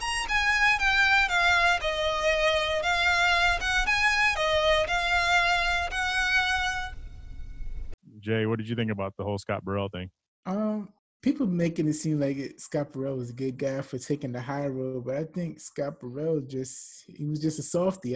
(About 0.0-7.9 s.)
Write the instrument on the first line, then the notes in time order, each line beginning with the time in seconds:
violin
0.00 A#5
0.28 G#5
0.79 G5
1.28 F5
1.80 D#5
2.82 F5
3.60 F#5
3.86 G#5
4.35 D#5
4.87 F5
5.90 F#5